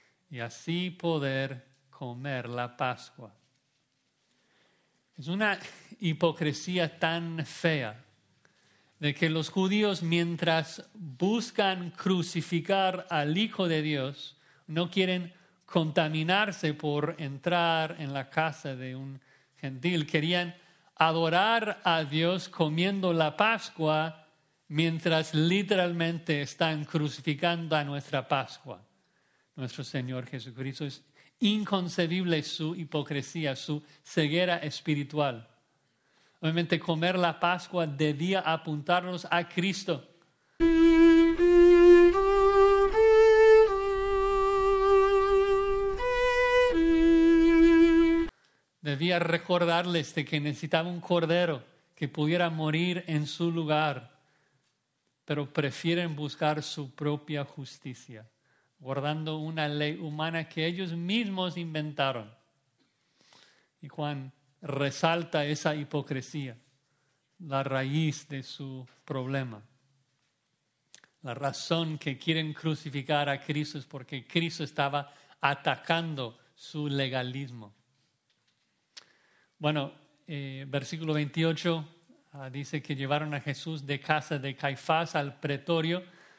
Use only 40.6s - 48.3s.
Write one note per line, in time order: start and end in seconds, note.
40.60 41.36 E4
41.38 42.12 F4
42.12 42.89 G4
42.93 43.66 A4
43.66 45.97 G4
45.98 46.72 B4
46.72 48.26 E4